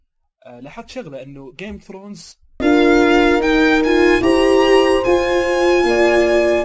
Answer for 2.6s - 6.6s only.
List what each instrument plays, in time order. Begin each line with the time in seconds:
2.60 tuba D4, viola F4, horn A#4, violin F5
3.37 tuba D#4, viola D#4, violin G5
3.83 viola F4, violin G#5
4.20 tuba E4, viola G4, horn C5, violin A#5
5.04 viola F4, tuba F4, violin G#5
5.83 tuba A#3, horn D5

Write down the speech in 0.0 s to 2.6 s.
آه، لاحظت شغلة إنه Game of Thrones